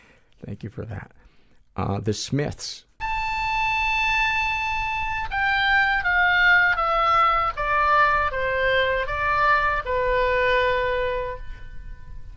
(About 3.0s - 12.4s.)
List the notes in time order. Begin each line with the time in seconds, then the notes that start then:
3.00 A5
5.31 G5
6.03 F5
6.76 E5
7.56 D5
8.31 C5
9.07 D5
9.85 B4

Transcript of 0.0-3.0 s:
Thank you for that. Uh, the Smiths